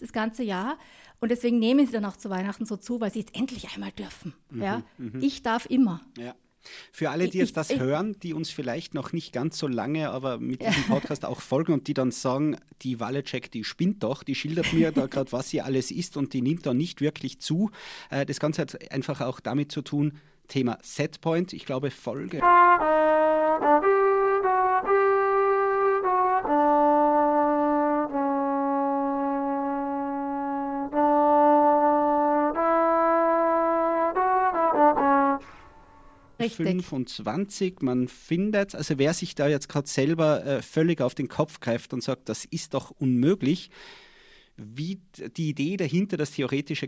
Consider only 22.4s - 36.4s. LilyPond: \new Staff \with { instrumentName = "trombone" } { \time 4/4 \tempo 4 = 148 f'4 dis'2 d'8 g'8~ | g'4 fis'4 g'2~ | g'4 fis'4 d'2~ | d'2 cis'2~ |
cis'1~ | cis'4 d'2.~ | d'4 e'2.~ | e'4 fis'4 e'8 d'8 cis'4 | }